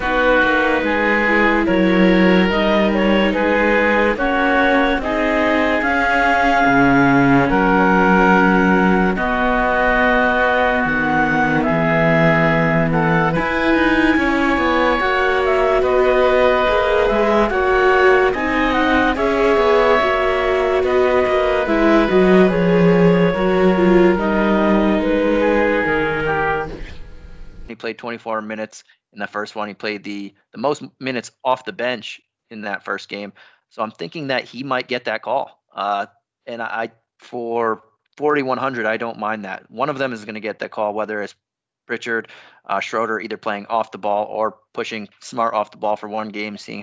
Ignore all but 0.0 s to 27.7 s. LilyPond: <<
  \new Staff \with { instrumentName = "clarinet" } { \time 4/4 \tempo 4 = 72 b'2 cis''4 dis''8 cis''8 | b'4 cis''4 dis''4 f''4~ | f''4 fis''2 dis''4~ | dis''4 fis''4 e''4. fis''8 |
gis''2 fis''8 e''8 dis''4~ | dis''8 e''8 fis''4 gis''8 fis''8 e''4~ | e''4 dis''4 e''8 dis''8 cis''4~ | cis''4 dis''4 b'4 ais'4 | }
  \new Staff \with { instrumentName = "oboe" } { \time 4/4 fis'4 gis'4 ais'2 | gis'4 fis'4 gis'2~ | gis'4 ais'2 fis'4~ | fis'2 gis'4. a'8 |
b'4 cis''2 b'4~ | b'4 cis''4 dis''4 cis''4~ | cis''4 b'2. | ais'2~ ais'8 gis'4 g'8 | }
  \new Staff \with { instrumentName = "viola" } { \time 4/4 dis'4. e'4. dis'4~ | dis'4 cis'4 dis'4 cis'4~ | cis'2. b4~ | b1 |
e'2 fis'2 | gis'4 fis'4 dis'4 gis'4 | fis'2 e'8 fis'8 gis'4 | fis'8 f'8 dis'2. | }
  \new Staff \with { instrumentName = "cello" } { \time 4/4 b8 ais8 gis4 fis4 g4 | gis4 ais4 c'4 cis'4 | cis4 fis2 b4~ | b4 dis4 e2 |
e'8 dis'8 cis'8 b8 ais4 b4 | ais8 gis8 ais4 c'4 cis'8 b8 | ais4 b8 ais8 gis8 fis8 f4 | fis4 g4 gis4 dis4 | }
>>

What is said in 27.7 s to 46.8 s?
He played 24 minutes in the first one. He played the the most minutes off the bench in that first game. So I'm thinking that he might get that call. Uh, and I, for 4,100, I don't mind that. One of them is going to get that call, whether it's Pritchard, uh, Schroeder either playing off the ball or pushing Smart off the ball for one game, seeing